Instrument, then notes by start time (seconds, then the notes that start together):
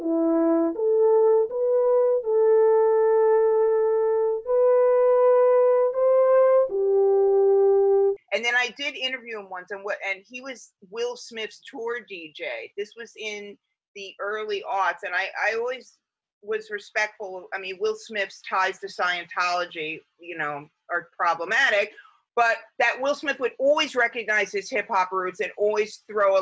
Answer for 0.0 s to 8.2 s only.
horn
0.00 E4
0.75 A4
1.49 B4
2.23 A4
4.45 B4
5.93 C5
6.69 G4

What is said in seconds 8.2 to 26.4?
and then I did interview him once, and what? And he was Will Smith's tour DJ. This was in the early aughts, and I, I always was respectful. I mean, Will Smith's ties to Scientology, you know, are problematic. But that Will Smith would always recognize his hip hop roots and always throw a